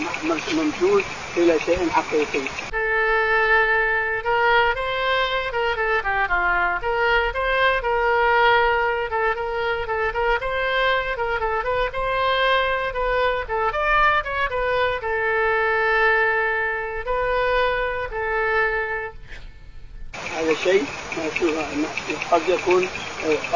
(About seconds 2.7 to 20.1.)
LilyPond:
\new Staff \with { instrumentName = "oboe" } { \time 4/4 \tempo 4 = 117 a'2. ais'4 | c''4. ais'8 a'8 g'8 f'4 | ais'4 c''4 ais'2~ | ais'8 a'8 ais'4 a'8 ais'8 c''4~ |
c''8 ais'8 a'8 b'8 c''2 | b'4 a'8 d''4 cis''8 b'4 | a'1 | b'2 a'2 | }